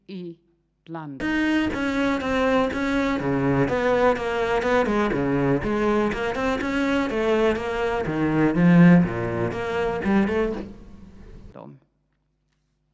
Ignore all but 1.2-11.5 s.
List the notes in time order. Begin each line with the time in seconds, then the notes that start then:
1.20 D#4
1.73 C#4
2.20 C4
2.73 C#4
3.20 C#3
3.68 B3
4.16 A#3
4.62 B3
4.86 G#3
5.12 C#3
5.63 G#3
6.12 A#3
6.35 C4
6.61 C#4
7.09 A3
7.56 A#3
8.06 D#3
8.55 F3
9.04 A#2
9.51 A#3
10.04 G3
10.28 A3